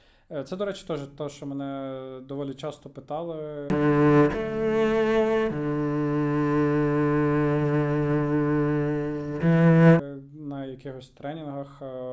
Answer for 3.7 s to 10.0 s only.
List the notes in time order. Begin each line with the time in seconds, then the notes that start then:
3.70 D3
4.33 A3
5.50 D3
9.42 E3